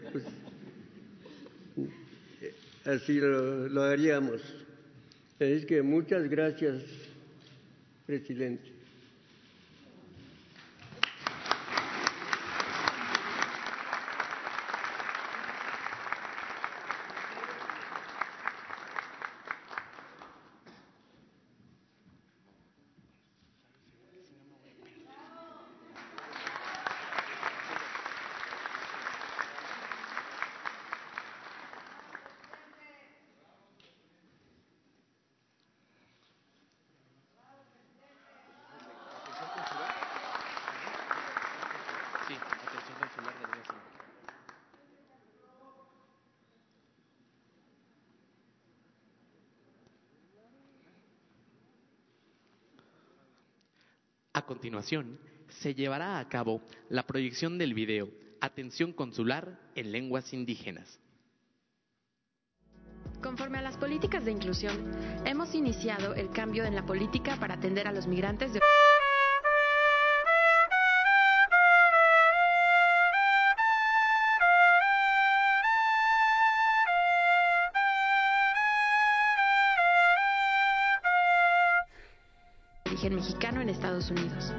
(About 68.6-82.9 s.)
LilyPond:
\new Staff \with { instrumentName = "trumpet" } { \time 4/4 \tempo 4 = 145 d''4 cis''4 d''2 | e''4 fis''4 g''4 f''4 | e''4 f''2 g''4 | a''2 f''4 g''4~ |
g''4 a''2. | f''2 g''2 | gis''2 g''4 f''4 | g''2 f''2 | }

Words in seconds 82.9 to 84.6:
origen mexicano en Estados Unidos.